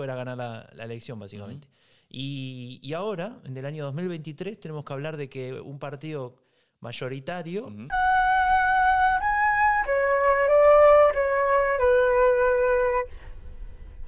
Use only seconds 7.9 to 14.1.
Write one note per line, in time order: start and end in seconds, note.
7.90 9.19 F#5
9.20 9.84 G#5
9.85 10.48 C#5
10.48 11.12 D5
11.14 11.78 C#5
11.79 13.08 B4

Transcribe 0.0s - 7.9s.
era ganar la, la elección, básicamente. y, y ahora, en el año 2023, tenemos que hablar de que un partido mayoritario